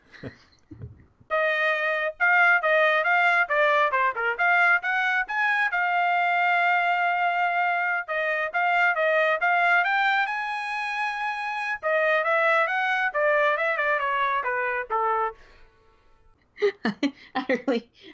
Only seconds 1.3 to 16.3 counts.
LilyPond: \new Staff \with { instrumentName = "trumpet" } { \time 4/4 \tempo 4 = 137 dis''2 f''4 dis''4 | f''4 d''4 c''8 ais'8 f''4 | fis''4 gis''4 f''2~ | f''2.~ f''8 dis''8~ |
dis''8 f''4 dis''4 f''4 g''8~ | g''8 gis''2.~ gis''8 | dis''4 e''4 fis''4 d''4 | e''8 d''8 cis''4 b'4 a'4 | }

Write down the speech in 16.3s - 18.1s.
I really,